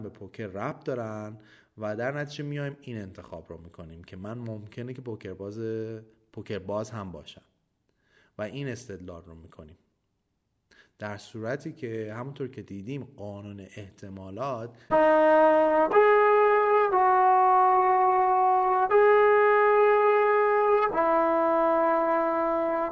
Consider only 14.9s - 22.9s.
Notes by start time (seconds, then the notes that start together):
14.90 D#4
15.92 G#4
16.91 F#4
18.90 G#4
20.93 E4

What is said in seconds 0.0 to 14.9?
به پوکر ربط دارن و در نتیجه میایم این انتخاب رو می‌کنیم که من ممکنه که پوکر باز پوکر باز هم باشم و این استدلال رو می‌کنیم. در صورتی که همونطور که دیدیم قانون احتمالات